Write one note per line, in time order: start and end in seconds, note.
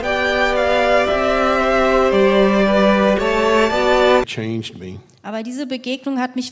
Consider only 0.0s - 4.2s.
0.00 1.05 B3
0.00 3.72 G4
0.00 1.59 D5
0.00 0.55 G5
0.55 1.06 F5
1.06 2.11 C4
1.06 2.11 E5
1.59 2.64 C5
2.11 3.16 G3
2.11 3.16 D5
2.66 3.19 B4
3.19 3.70 A3
3.19 3.70 C#5
3.19 4.24 A5
3.70 4.23 B3
3.70 4.24 F#4
3.70 4.22 D5